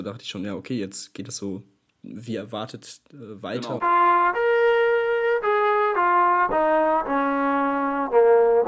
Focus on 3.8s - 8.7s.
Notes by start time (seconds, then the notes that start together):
3.81 F4
4.34 A#4
5.42 G#4
5.95 F4
6.51 D#4
7.05 C#4
8.10 A#3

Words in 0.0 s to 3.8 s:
Da dachte ich schon, ja, okay, jetzt geht es so wie erwartet äh, weiter genau.